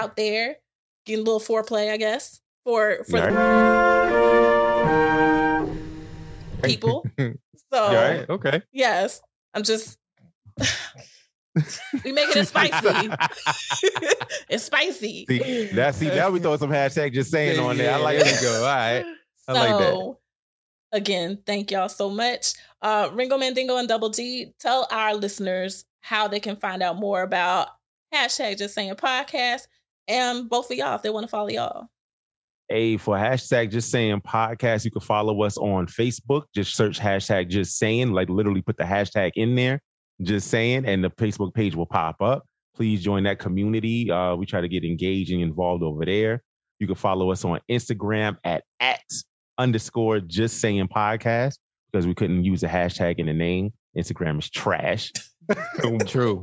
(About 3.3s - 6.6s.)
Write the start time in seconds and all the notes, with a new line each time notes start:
3.30 A3 F4 C5 F5
4.09 A#3 A#4 D5
4.84 D#3 D#4 G5